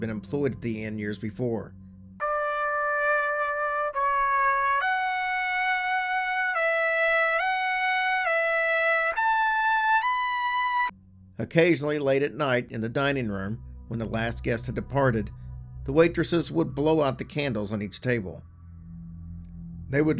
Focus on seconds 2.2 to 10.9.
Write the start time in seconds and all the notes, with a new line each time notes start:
2.20 D5
3.94 C#5
4.80 F#5
6.54 E5
7.39 F#5
8.25 E5
9.16 A5
10.02 B5